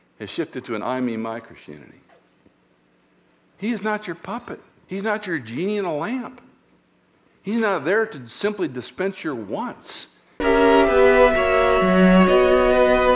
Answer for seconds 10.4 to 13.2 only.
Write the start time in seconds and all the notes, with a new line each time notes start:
10.40 C#4 G4 A#4 E5
10.87 B3 B4
11.32 A#3 F#4 C#5
11.81 F#3
12.27 B3 D#5
12.72 B4